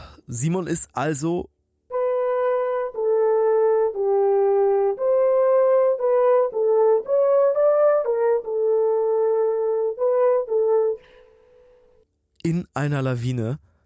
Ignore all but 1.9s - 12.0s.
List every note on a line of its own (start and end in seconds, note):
1.90 2.93 B4
2.94 3.94 A4
3.94 4.97 G4
4.97 5.99 C5
5.99 6.50 B4
6.52 7.04 A4
7.05 7.55 C#5
7.55 8.05 D5
8.05 8.43 A#4
8.44 9.97 A4
9.97 10.48 B4
10.48 10.99 A4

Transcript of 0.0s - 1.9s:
Simon ist also